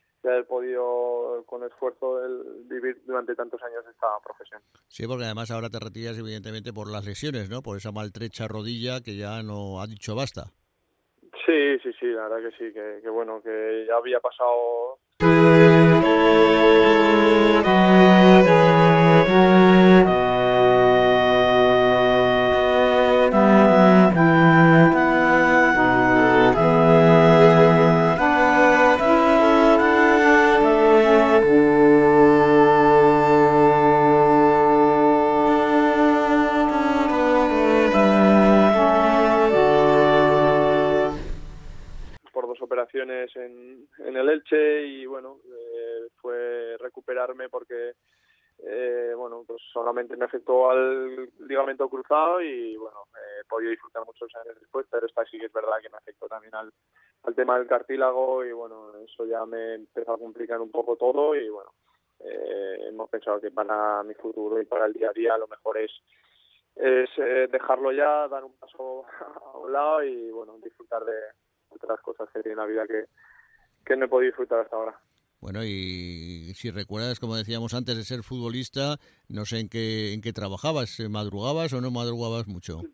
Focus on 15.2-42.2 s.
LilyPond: <<
  \new Staff \with { instrumentName = "clarinet" } { \time 4/4 \tempo 4 = 74 b'4 cis''2 dis''4 | cis''2 dis''2~ | dis''2 e''4 g''4 | fis''2 e''2 |
fis''4 e''4 fis''4 e''4 | fis''1~ | fis''1 | e''2 d''2 | }
  \new Staff \with { instrumentName = "violin" } { \time 4/4 gis'4 a'2 b'4~ | b'4 ais'4 b'2~ | b'1~ | b'4. a'8 gis'2 |
b'4. a'2~ a'8~ | a'1~ | a'2. b'4~ | b'4 a'2. | }
  \new Staff \with { instrumentName = "saxophone" } { \time 4/4 e'2. fis'4 | gis'4 fis'2.~ | fis'2 b4 e'4~ | e'4 dis'4 b2 |
d'4 e'4. d'4 cis'8 | d'1~ | d'1~ | d'4 cis'4 fis'2 | }
  \new Staff \with { instrumentName = "cello" } { \time 4/4 e4 a4 gis4 fis4 | e4 fis4 b,2~ | b,4 b4 g8 fis8 e4 | b4 b,4 e2 |
b4 cis'4 d'4 a4 | d1~ | d4 d'4. cis'8 b8 a8 | g4 a4 d2 | }
>>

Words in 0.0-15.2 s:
de haber podido con esfuerzo el vivir durante tantos años esta profesión. Sí, porque además ahora te retiras evidentemente por las lesiones, ¿no? Por esa maltrecha rodilla que ya no ha dicho basta. Sí, sí, sí, la verdad que sí, que, que bueno, que ya había pasado